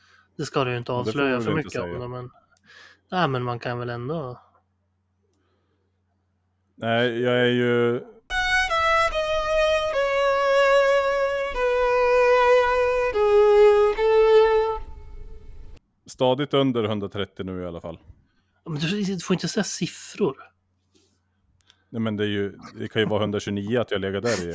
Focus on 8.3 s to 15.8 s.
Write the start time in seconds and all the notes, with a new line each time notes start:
8.30 F#5
8.69 E5
9.11 D#5
9.93 C#5
11.54 B4
13.12 G#4
13.96 A4